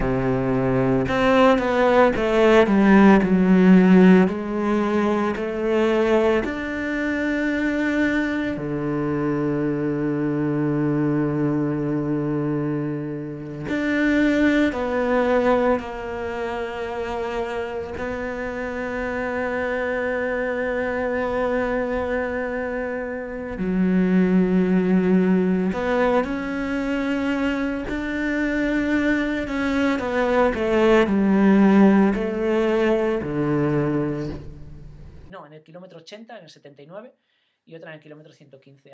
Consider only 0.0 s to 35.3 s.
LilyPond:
\new Staff \with { instrumentName = "cello" } { \time 4/4 \tempo 4 = 56 c4 c'8 b8 a8 g8 fis4 | gis4 a4 d'2 | d1~ | d8. d'4 b4 ais4~ ais16~ |
ais8. b2.~ b16~ | b2 fis2 | b8 cis'4. d'4. cis'8 | b8 a8 g4 a4 d4 | }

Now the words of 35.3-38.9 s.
No, en el kilómetro 80, en el 79, y otra en el kilómetro 115.